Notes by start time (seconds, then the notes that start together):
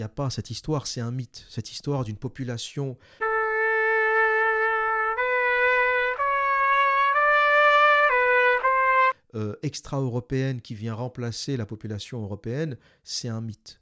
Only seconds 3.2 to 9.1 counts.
3.20 A4
5.17 B4
6.18 C#5
7.13 D5
8.09 B4
8.62 C5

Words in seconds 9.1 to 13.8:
euh, extra-européenne qui vient remplacer la population européenne, c'est un mythe.